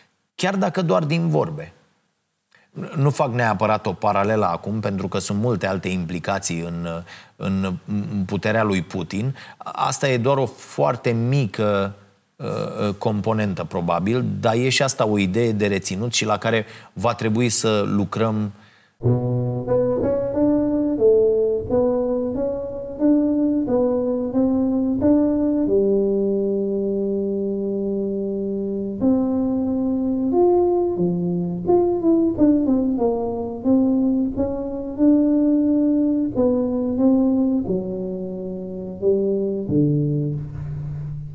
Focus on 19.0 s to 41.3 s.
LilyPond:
\new Staff \with { instrumentName = "tuba" } { \time 4/4 \tempo 4 = 90 b,4 b8 cis'8 d'4 a4 | b4 cis'4 d'4 b4 | c'4 d'4 g2~ | g2. c'4~ |
c'4 f'4 f4 f'8 e'8 | d'8 c'8 ais4 c'4 cis'4 | d'2 b4 c'4 | fis2 g4 d4 | }